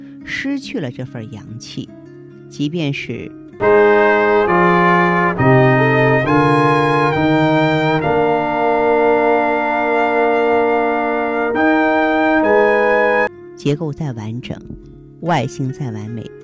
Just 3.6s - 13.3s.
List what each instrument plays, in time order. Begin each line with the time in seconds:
3.60 tuba G#3, trombone D#4, horn G#4, trumpet C5
4.47 tuba F3, trombone F4, trumpet D5
5.36 tuba C3, trombone D#4, horn G4, trumpet D#5
5.77 horn A4
6.24 tuba D3, trombone F4, horn A#4, trumpet G#5
7.12 tuba D#3, trombone D#4, trumpet G5
8.01 tuba A#3, trombone D4, trumpet F5
11.54 tuba D#4, trombone D#4, trumpet G5
12.41 tuba G#3, horn B4, trumpet G#5